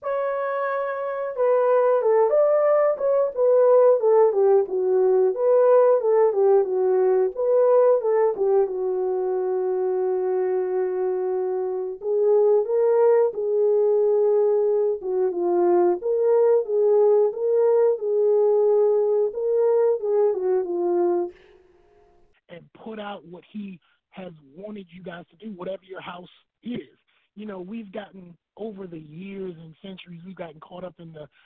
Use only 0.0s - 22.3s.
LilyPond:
\new Staff \with { instrumentName = "horn" } { \time 4/4 \tempo 4 = 90 cis''2 b'4 a'8 d''8~ | d''8 cis''8 b'4 a'8 g'8 fis'4 | b'4 a'8 g'8 fis'4 b'4 | a'8 g'8 fis'2.~ |
fis'2 gis'4 ais'4 | gis'2~ gis'8 fis'8 f'4 | ais'4 gis'4 ais'4 gis'4~ | gis'4 ais'4 gis'8 fis'8 f'4 | }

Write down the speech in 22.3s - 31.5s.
and put out what He has wanted you guys to do, whatever your house is. You know, we've gotten over the years and centuries, we've gotten caught up in the